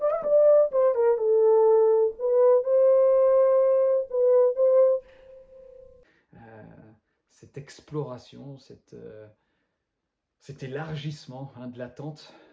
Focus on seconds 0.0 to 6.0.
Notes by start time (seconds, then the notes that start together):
0.00 D5
0.10 E5
0.23 D5
0.71 C5
0.94 A#4
1.17 A4
2.18 B4
2.63 C5
4.10 B4
4.55 C5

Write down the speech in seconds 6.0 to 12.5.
euh, exploration, euh, cet élargissement hein, de l'attente,